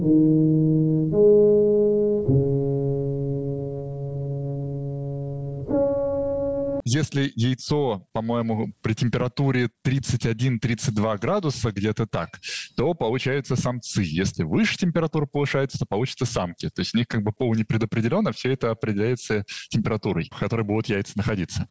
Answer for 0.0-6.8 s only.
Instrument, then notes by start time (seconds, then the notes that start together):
tuba
0.00 D#3
1.11 G#3
2.27 C#3
5.69 C#4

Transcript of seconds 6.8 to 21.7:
Если яйцо, по-моему, при температуре 31-32 градуса, где-то так, то получаются самцы. Если выше температура повышается, то получатся самки. То есть у них как бы пол не предопределен, а все это определяется температурой, в которой будут яйца находиться.